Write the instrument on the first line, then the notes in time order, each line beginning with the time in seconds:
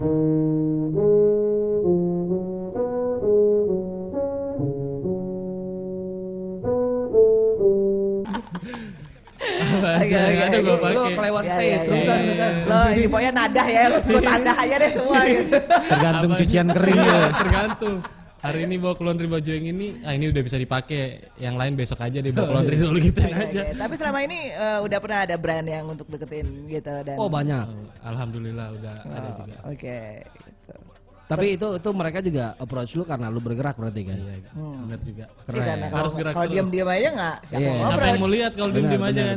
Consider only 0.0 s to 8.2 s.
tuba
0.00 D#3
0.95 G#3
1.83 F3
2.28 F#3
2.75 B3
3.21 G#3
3.66 F#3
4.12 C#4
4.58 C#3
5.03 F#3
6.63 B3
7.11 A3
7.58 G3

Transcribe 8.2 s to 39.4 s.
Yang oke, ada gua oke. pakai. Lu kelewat Ya, stay ya, terusan ya, terusan. ya. Lo ini pokoknya nadah ya, lo ikut nadah aja deh semua gitu. Tergantung Apa- cucian kering Iya, ya. tergantung. Hari ini bawa ke laundry baju yang ini, ah ini udah bisa dipakai. Yang lain besok aja deh bawa ke laundry dulu gitu aja. Tapi selama ini eh, udah pernah ada brand yang untuk deketin gitu dan. Oh banyak. Alhamdulillah udah ada juga. Oke. gitu. Tapi itu itu mereka juga approach lu karena lu bergerak berarti kan. Iya, benar juga. Iya, karena kalau Harus gerak kalau terus. diam-diam aja nggak siapa Iya. mau Siapa yang mau lihat kalau diem-diem aja benar, kan?